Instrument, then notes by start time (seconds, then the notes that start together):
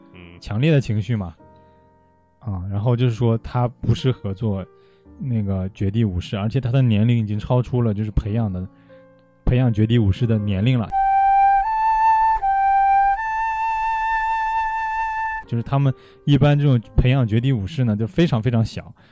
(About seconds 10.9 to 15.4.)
flute
10.90 G5
11.62 A5
12.41 G5
13.15 A5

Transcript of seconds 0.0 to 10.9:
嗯强烈的情绪嘛。啊，然后就是说他不适合做那个绝地武士，而且他的年龄已经超出了就是培养的培养绝地武士的年龄了。